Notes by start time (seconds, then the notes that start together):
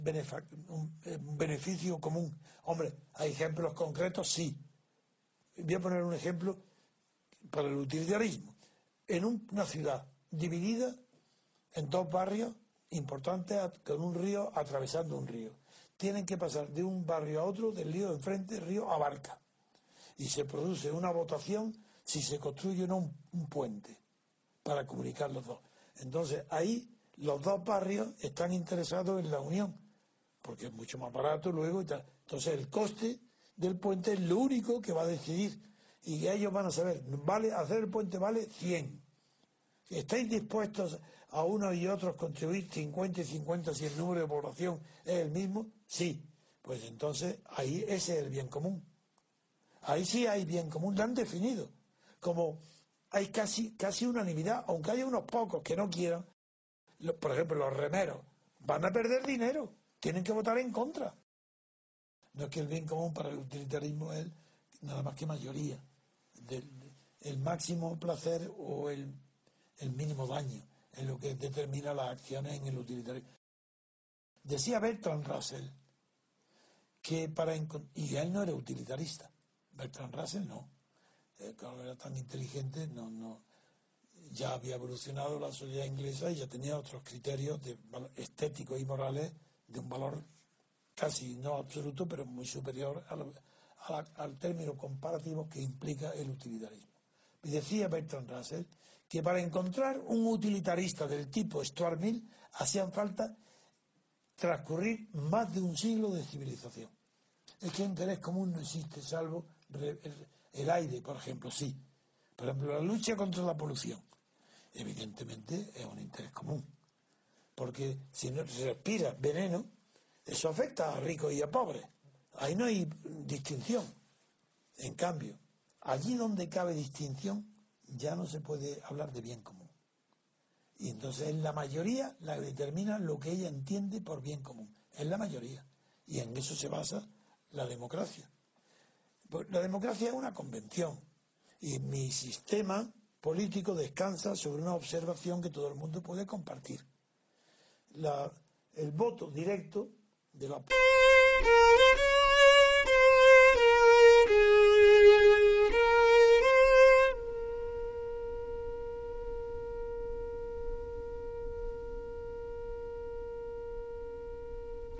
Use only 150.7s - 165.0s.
150.70 C5
151.43 A#4
151.77 C5
151.96 C#5
152.86 C5
153.55 A#4
154.27 G#4
155.71 A#4
156.41 C5
157.13 A#4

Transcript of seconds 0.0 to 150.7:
un beneficio común. Hombre, ¿hay ejemplos concretos? Sí. Voy a poner un ejemplo para el utilitarismo. En una ciudad dividida en dos barrios importantes con un río atravesando un río. Tienen que pasar de un barrio a otro, del río de enfrente, río abarca. Y se produce una votación si se construye un puente para comunicar los dos. Entonces, ahí los dos barrios están interesados en la unión, porque es mucho más barato luego y tal. Entonces el coste del puente es lo único que va a decidir y ellos van a saber, vale hacer el puente vale 100. ¿Estáis dispuestos a unos y otros contribuir 50 y 50 si el número de población es el mismo? Sí. Pues entonces ahí ese es el bien común. Ahí sí hay bien común, lo han definido. Como hay casi, casi unanimidad, aunque haya unos pocos que no quieran, por ejemplo los remeros, van a perder dinero, tienen que votar en contra. No es que el bien común para el utilitarismo es nada más que mayoría, del, el máximo placer o el, el mínimo daño, en lo que determina las acciones en el utilitarismo. Decía Bertrand Russell que para y él no era utilitarista, Bertrand Russell no, eh, claro, era tan inteligente, no, no, ya había evolucionado la sociedad inglesa y ya tenía otros criterios de, estéticos y morales de un valor casi no absoluto, pero muy superior al término comparativo que implica el utilitarismo. Y decía Bertrand Russell que para encontrar un utilitarista del tipo Stuart Mill hacían falta transcurrir más de un siglo de civilización. Es que interés común no existe, salvo el aire, por ejemplo, sí. Por ejemplo, la lucha contra la polución, evidentemente es un interés común. Porque si no se respira veneno, eso afecta a ricos y a pobres. Ahí no hay distinción. En cambio, allí donde cabe distinción, ya no se puede hablar de bien común. Y entonces es la mayoría la que determina lo que ella entiende por bien común. Es la mayoría. Y en eso se basa la democracia. Pues la democracia es una convención. Y mi sistema político descansa sobre una observación que todo el mundo puede compartir. el voto directo de,